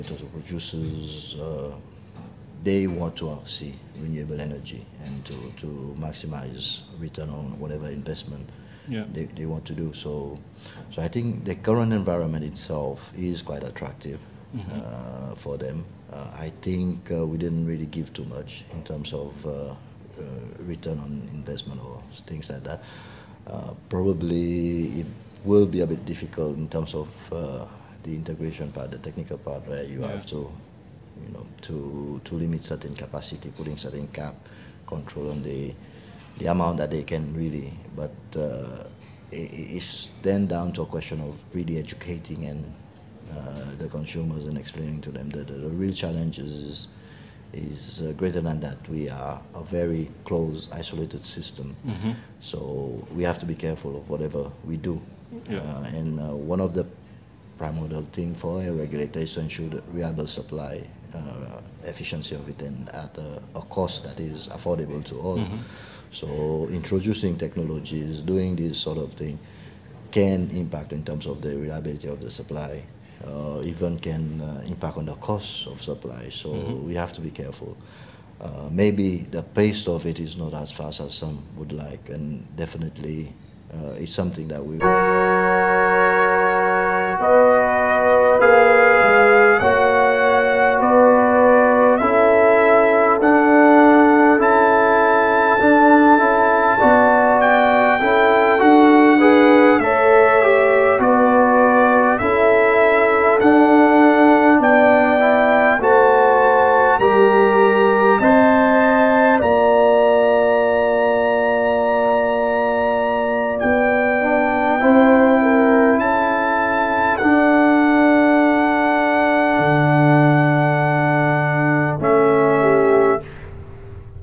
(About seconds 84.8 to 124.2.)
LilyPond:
<<
  \new Staff \with { instrumentName = "trumpet" } { \time 4/4 \tempo 4 = 50 cis''2 dis''4 f''4 | fis''4 d''4 e''4 fis''4 | a''2~ a''8 g''4 fis''8~ | fis''8 e''4 d''4 e''4 fis''8~ |
fis''8 g''4 a''4 ais''4 a''8~ | a''8 ais''2.~ ais''8 | g''2 a''4 fis''4~ | fis''2. e''4 | }
  \new Staff \with { instrumentName = "horn" } { \time 4/4 ais'2 b'2 | cis''4 b'4 a'2~ | a'2 d''4 a'4 | b'8 cis''4 b'4 a'4.~ |
a'8 d''4 c''4 ais'4 dis''8~ | dis''8 d''2.~ d''8~ | d''4 c''8 ais'8 a'2~ | a'2.~ a'8 g'8 | }
  \new Staff \with { instrumentName = "trombone" } { \time 4/4 fis'2. gis'4 | fis'2 e'4 d'4 | e'4 d'8 e'8 fis'4 e'8 fis'8 | gis'8 a'8 g'8 fis'4 e'4 d'8~ |
d'4 e'8 fis'4 g'4 c''8~ | c''8 f'2.~ f'8~ | f'8 d'8 e'2 d'4~ | d'2. cis'4 | }
  \new Staff \with { instrumentName = "tuba" } { \time 4/4 fis2 b4 ais8 gis8 | ais4 b4 cis'4 d'4 | cis'4 d'8 cis'8 b4 cis'8 d'8~ | d'8 a4 b4 cis'4 d'8~ |
d'8 b4 a4 g4 c'8~ | c'8 ais2.~ ais8 | b4 c'4 cis'4 d'4~ | d'4 d2 a4 | }
>>